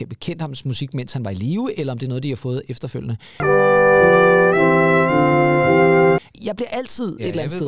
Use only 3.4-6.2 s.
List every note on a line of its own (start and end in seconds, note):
3.40 3.96 G3
3.40 4.55 B3
3.40 5.07 G4
3.40 4.52 D5
3.99 4.53 F3
4.52 5.08 E3
4.52 6.18 C4
4.52 5.07 E5
5.07 5.63 D3
5.07 5.64 F4
5.07 6.18 F5
5.64 6.18 E3
5.64 6.18 G4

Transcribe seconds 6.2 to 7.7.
Jeg bliver altid ja, et eller andet sted...